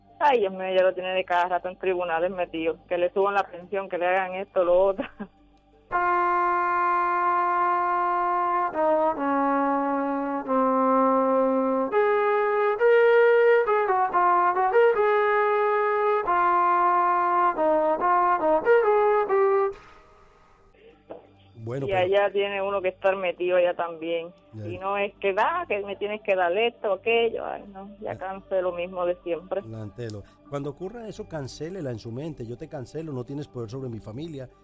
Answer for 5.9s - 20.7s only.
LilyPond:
\new Staff \with { instrumentName = "trombone" } { \time 4/4 \tempo 4 = 139 f'1~ | f'2~ f'8 dis'4 cis'8~ | cis'2~ cis'8 c'4.~ | c'2 gis'2 |
ais'2 gis'8 fis'8 f'4 | fis'8 ais'8 gis'2. | f'2. dis'4 | f'4 dis'8 ais'8 gis'4 g'4 | }